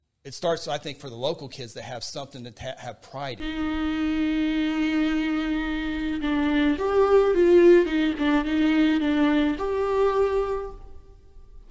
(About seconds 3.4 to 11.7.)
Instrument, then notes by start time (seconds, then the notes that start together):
viola
3.40 D#4
6.21 D4
6.78 G4
7.34 F4
7.86 D#4
8.18 D4
8.44 D#4
9.00 D4
9.58 G4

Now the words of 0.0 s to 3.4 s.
it starts, I think, for the local kids that have something to ta- have pride